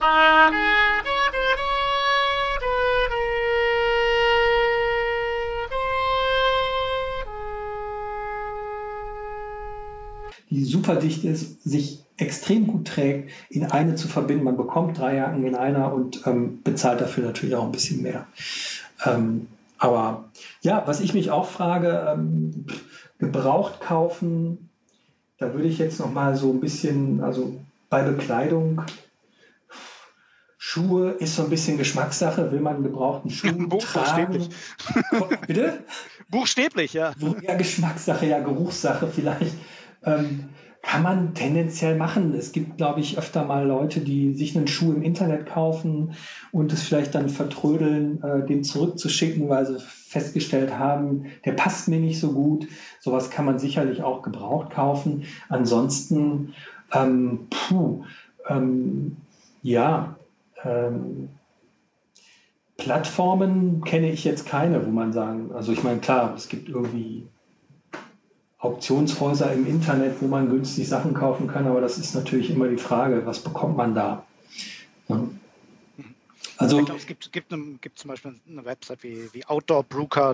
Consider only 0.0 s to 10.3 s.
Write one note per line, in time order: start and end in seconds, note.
0.00 0.51 D#4
0.51 1.02 G#4
1.04 1.30 C#5
1.32 1.56 C5
1.56 2.60 C#5
2.61 3.09 B4
3.09 5.68 A#4
5.70 7.25 C5
7.25 10.32 G#4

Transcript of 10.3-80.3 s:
die super dicht ist, sich extrem gut trägt, in eine zu verbinden. Man bekommt drei Jacken in einer und ähm, bezahlt dafür natürlich auch ein bisschen mehr. Ähm, aber ja, was ich mich auch frage, ähm, gebraucht kaufen, da würde ich jetzt noch mal so ein bisschen, also bei Bekleidung Schuhe ist so ein bisschen Geschmackssache. Will man einen gebrauchten Schuh Buchstäblich. tragen? Bitte? Buchstäblich, ja. Ja, Geschmackssache, ja, Geruchssache vielleicht. Ähm, kann man tendenziell machen. Es gibt, glaube ich, öfter mal Leute, die sich einen Schuh im Internet kaufen und es vielleicht dann vertrödeln, äh, den zurückzuschicken, weil sie festgestellt haben, der passt mir nicht so gut. Sowas kann man sicherlich auch gebraucht kaufen. Ansonsten, ähm, puh, ähm, ja, ähm, Plattformen kenne ich jetzt keine, wo man sagen, also ich meine, klar, es gibt irgendwie Auktionshäuser im Internet, wo man günstig Sachen kaufen kann, aber das ist natürlich immer die Frage, was bekommt man da? Ja. Also ich glaube, es gibt, gibt, gibt zum Beispiel eine Website wie, wie Outdoor Broker,